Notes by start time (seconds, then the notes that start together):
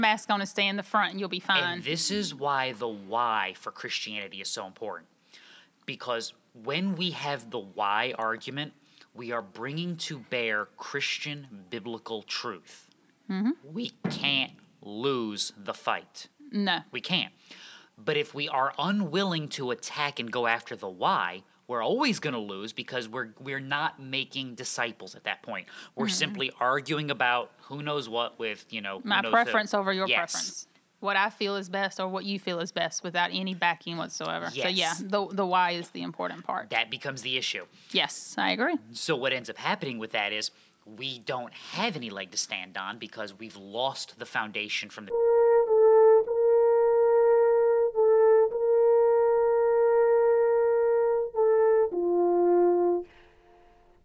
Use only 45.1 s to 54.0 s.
45.10 A#4
45.67 A4
46.26 A#4
47.94 A4
48.51 A#4
51.34 A4
51.91 F4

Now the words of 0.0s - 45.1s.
mask on and stay in the front, and you'll be fine." And this is why the why for Christianity is so important. Because when we have the why argument, we are bringing to bear Christian biblical truth. Mm-hmm. We can't lose the fight. no. We can't. But if we are unwilling to attack and go after the why, we're always going to lose because we're we're not making disciples at that point. We're simply arguing about who knows what with you know Mm-hmm. My who. preference over your Yes. preference. What I feel is best, or what you feel is best, without any backing whatsoever. So yeah, the the why is the important part. That becomes the issue. Yes, I agree. So what ends up happening with that is we don't have any leg to stand on because we've lost the foundation from the